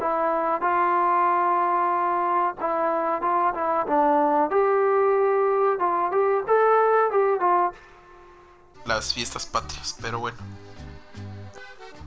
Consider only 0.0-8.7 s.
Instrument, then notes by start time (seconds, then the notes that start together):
trombone
0.00 E4
0.61 F4
2.60 E4
3.21 F4
3.54 E4
3.87 D4
4.50 G4
5.79 F4
6.11 G4
6.47 A4
7.10 G4
7.40 F4